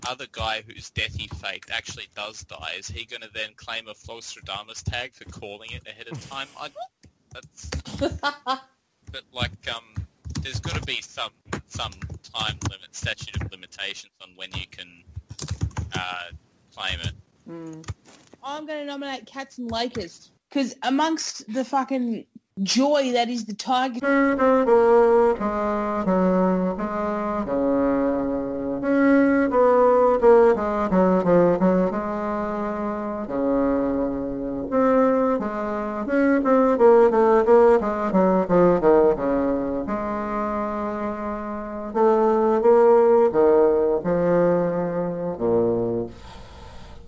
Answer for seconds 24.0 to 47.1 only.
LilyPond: \new Staff \with { instrumentName = "bassoon" } { \time 4/4 \tempo 4 = 87 cis'8 c'8 ais4 gis4 fis4 | gis4 cis2 cis'4 | b4 ais8 gis8 fis8 f8 fis8 gis8~ | gis4. cis2 c'8~ |
c'8 gis4 cis'8 c'8 ais8 a8 ais8 | gis8 fis8 f8 dis8 cis4 gis4~ | gis2 a4 ais4 | dis4 f2 ais,4 | }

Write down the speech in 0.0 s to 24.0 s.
other guy whose death he faked actually does die? Is he going to then claim a Flogstradamus tag for calling it ahead of time? I, that's but like um, there's got to be some some time limit, statute of limitations on when you can uh, claim it. Mm. I'm going to nominate Cats and Lakers because amongst the fucking joy that is the Tiger